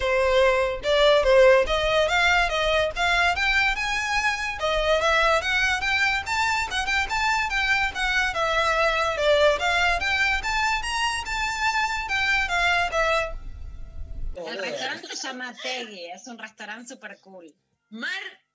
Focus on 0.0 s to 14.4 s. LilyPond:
\new Staff \with { instrumentName = "violin" } { \time 4/4 \tempo 4 = 144 c''2 d''4 c''4 | dis''4 f''4 dis''4 f''4 | g''4 gis''2 dis''4 | e''4 fis''4 g''4 a''4 |
fis''8 g''8 a''4 g''4 fis''4 | e''2 d''4 f''4 | g''4 a''4 ais''4 a''4~ | a''4 g''4 f''4 e''4 | }